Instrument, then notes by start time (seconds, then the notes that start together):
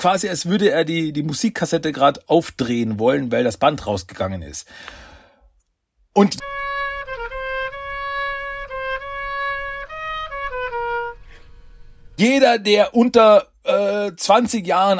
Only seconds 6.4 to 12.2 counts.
oboe
6.40 C#5
7.06 C5
7.17 A#4
7.30 C5
7.71 C#5
8.69 C5
8.99 C#5
9.88 D#5
10.29 C#5
10.50 B4
10.70 A#4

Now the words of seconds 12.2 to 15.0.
jeder, der unter äh, 20 Jahren